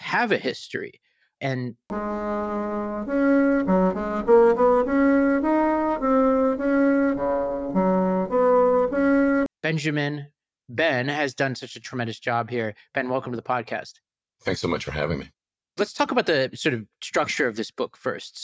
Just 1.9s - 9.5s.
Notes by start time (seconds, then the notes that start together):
1.90 G#3
3.06 C#4
3.66 F#3
3.94 G#3
4.26 A#3
4.55 B3
4.85 C#4
5.41 D#4
5.99 C4
6.57 C#4
7.15 C#3
7.73 F#3
8.29 B3
8.91 C#4